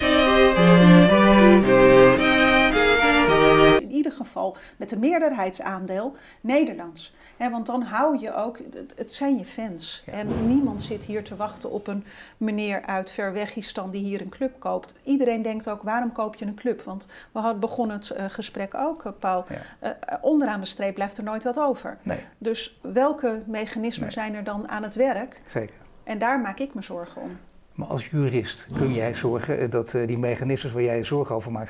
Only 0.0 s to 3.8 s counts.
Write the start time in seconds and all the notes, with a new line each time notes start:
0.00 C4 D#4 D5 D#5
0.25 G4 C5
0.55 F3 G#4 D5
0.80 D4
1.07 G3 G4 B4
1.39 F4
1.61 C3 D#4 G4 C5
2.17 C4 D#5 G5
2.71 A#3 G#4 F5
2.98 D4 A#4
3.27 D#3 G4 D#5